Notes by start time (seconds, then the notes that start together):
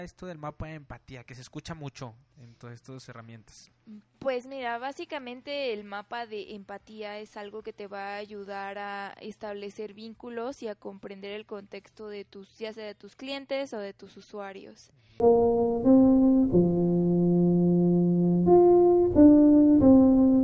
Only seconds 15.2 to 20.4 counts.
15.20 A#3
15.83 C4
16.52 F3
18.46 F4
19.15 D4
19.80 C4